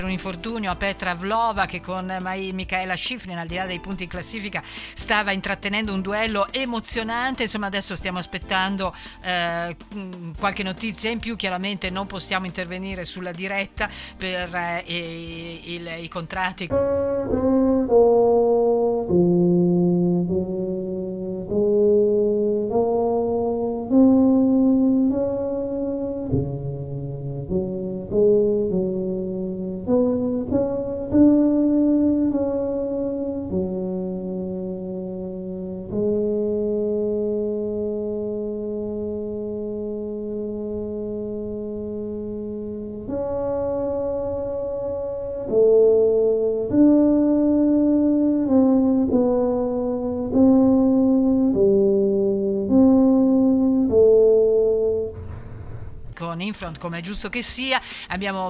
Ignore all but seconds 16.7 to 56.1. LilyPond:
\new Staff \with { instrumentName = "tuba" } { \time 4/4 \tempo 4 = 50 cis'8 c'8 ais4 f4 fis4 | gis4 ais4 c'4 cis'4 | cis4 fis8 gis8 fis4 b8 cis'8 | d'4 cis'4 fis2 |
gis1~ | gis2 cis'2 | a4 d'4. c'8 b4 | c'4 g4 c'4 a4 | }